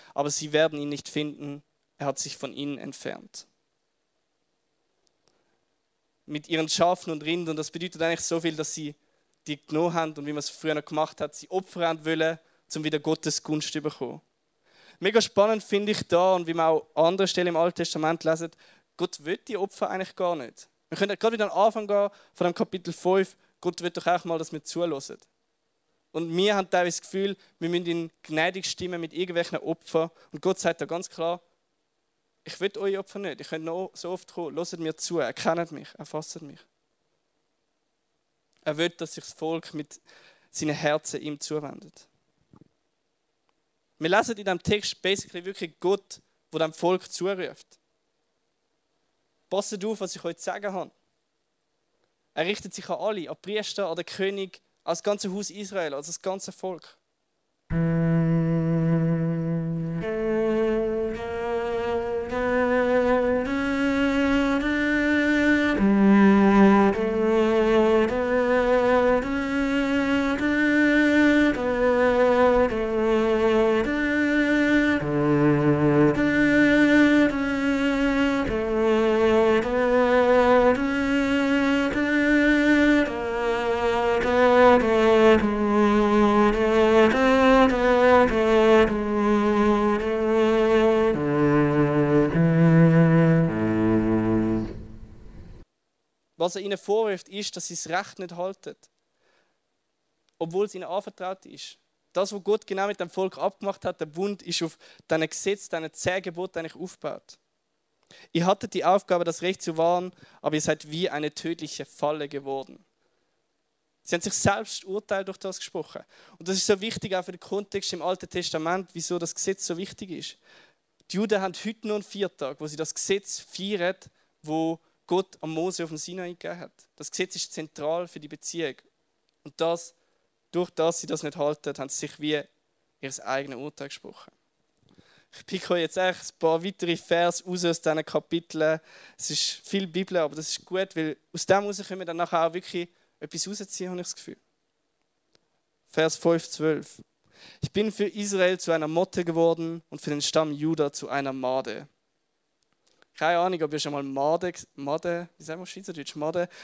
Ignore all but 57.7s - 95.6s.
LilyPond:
\new Staff \with { instrumentName = "cello" } { \time 4/4 \tempo 4 = 52 e2 a4 ais4 | b4 cis'4 d'4 g4 | a4 b4 cis'4 d'4 | b4 a4 d'4 d4 |
d'4 cis'4 a4 b4 | cis'4 d'4 ais4 b8 a8 | gis4 a8 c'8 b8 a8 gis4 | a4 d4 e4 a,4 | }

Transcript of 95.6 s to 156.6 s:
Was er ihnen vorwirft, ist, dass sie das Recht nicht halten. Obwohl es ihnen anvertraut ist. Das, was Gott genau mit dem Volk abgemacht hat, der Bund, ist auf diesen Gesetz, diesen zehn Geboten eigentlich aufgebaut. Ihr hattet die Aufgabe, das Recht zu wahren, aber ihr seid wie eine tödliche Falle geworden. Sie haben sich selbst Urteil durch das gesprochen. Und das ist so wichtig auch für den Kontext im Alten Testament, wieso das Gesetz so wichtig ist. Die Juden haben heute noch einen Viertag, wo sie das Gesetz feiern, wo Gott am Mose auf dem Sinai gegeben hat. Das Gesetz ist zentral für die Beziehung. Und das, durch das sie das nicht halten, haben sie sich wie ihr eigenes Urteil gesprochen. Ich picke euch jetzt echt ein paar weitere Vers aus diesen Kapiteln. Es ist viel Bibel, aber das ist gut, weil aus dem heraus können wir dann nachher auch wirklich etwas rausziehen, habe ich das Gefühl. Vers 5, 12. Ich bin für Israel zu einer Motte geworden und für den Stamm Juda zu einer Made. Keine Ahnung, ob ihr schon mal Made, Made wie sagen wir Schweizerdeutsch, Made